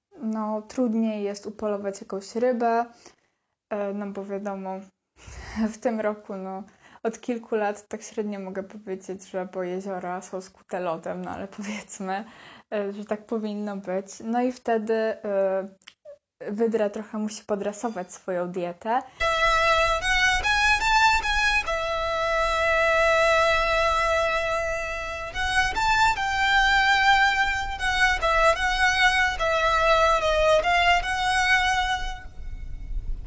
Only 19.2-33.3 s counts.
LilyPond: \new Staff \with { instrumentName = "violin" } { \time 4/4 \tempo 4 = 147 e''2 fis''4 gis''4 | a''4 gis''4 e''2~ | e''1~ | e''2. fis''4 |
a''4 g''2.~ | g''4 fis''4 e''4 fis''4~ | fis''4 e''2 dis''4 | f''4 fis''2. | }